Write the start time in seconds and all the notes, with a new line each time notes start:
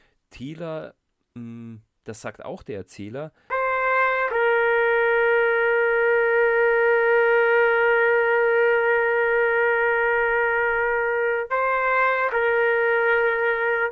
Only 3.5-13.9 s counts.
3.50 C5
4.31 A#4
11.50 C5
12.32 A#4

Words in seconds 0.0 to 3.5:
Thieler, mh, das sagt auch der Erzähler,